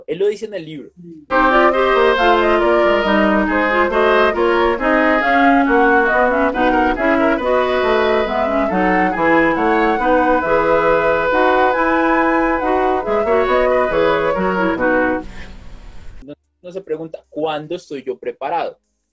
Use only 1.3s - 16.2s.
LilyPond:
<<
  \new Staff \with { instrumentName = "flute" } { \time 4/4 \tempo 4 = 138 c''8 d''8 dis''4 f''8 dis''8 d''4 | dis''4 c''4 dis''4 cis''4 | dis''4 f''4 fis''4 dis''8 e''8 | fis''4 e''4 dis''2 |
e''4 fis''4 gis''4 fis''4~ | fis''4 e''2 fis''4 | gis''2 fis''4 e''4 | dis''4 cis''2 b'4 | }
  \new Staff \with { instrumentName = "oboe" } { \time 4/4 g'4 c''2 ais'4~ | ais'4 gis'4 c''4 ais'4 | gis'2 fis'2 | b'8 ais'8 gis'8 ais'8 b'2~ |
b'4 a'4 gis'4 cis''4 | b'1~ | b'2.~ b'8 cis''8~ | cis''8 b'4. ais'4 fis'4 | }
  \new Staff \with { instrumentName = "clarinet" } { \time 4/4 dis'8 f'8 g'4 f'2 | dis'4. f'8 fis'4 f'4 | dis'4 cis'2 b8 cis'8 | dis'4 e'4 fis'2 |
b8 cis'8 dis'4 e'2 | dis'4 gis'2 fis'4 | e'2 fis'4 gis'8 fis'8~ | fis'4 gis'4 fis'8 e'8 dis'4 | }
  \new Staff \with { instrumentName = "bassoon" } { \time 4/4 c'4. ais8 a4 ais8 gis8 | g4 gis4 a4 ais4 | c'4 cis'4 ais4 b4 | b,4 cis'4 b4 a4 |
gis4 fis4 e4 a4 | b4 e2 dis'4 | e'2 dis'4 gis8 ais8 | b4 e4 fis4 b,4 | }
>>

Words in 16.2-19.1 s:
No se pregunta, ¿cuándo estoy yo preparado?